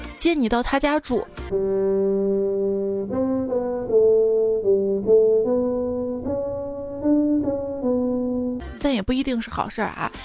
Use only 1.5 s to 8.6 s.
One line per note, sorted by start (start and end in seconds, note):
1.50 3.08 G3
3.10 3.47 C4
3.47 3.87 B3
3.88 4.63 A3
4.63 5.02 G3
5.06 5.44 A3
5.44 6.23 B3
6.24 7.02 C#4
7.02 7.41 D4
7.43 7.82 C#4
7.82 8.60 B3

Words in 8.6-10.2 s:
但也不一定是好事儿啊！